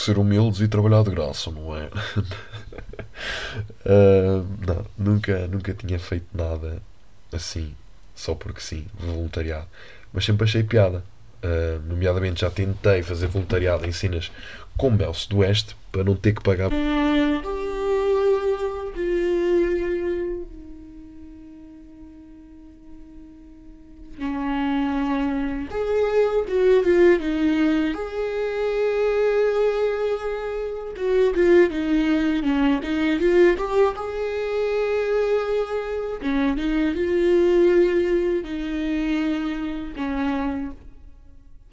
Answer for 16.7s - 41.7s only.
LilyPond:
\new Staff \with { instrumentName = "viola" } { \time 4/4 \tempo 4 = 80 d'4 g'2 f'4~ | f'4 dis'2.~ | dis'2 cis'2 | gis'4 fis'8 f'8 dis'4 gis'4~ |
gis'2. fis'8 f'8 | dis'4 cis'8 dis'8 f'8 g'8 gis'4~ | gis'2 cis'8 dis'8 f'4~ | f'4 dis'2 cis'4 | }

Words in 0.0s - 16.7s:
ser humildes e trabalhar de graça, não é? uh, não, nunca, nunca tinha feito nada assim, só porque sim, voluntariado. Mas sempre achei piada. Uh, nomeadamente já tentei fazer voluntariado em cenas com Bel Sudoeste para não ter que pagar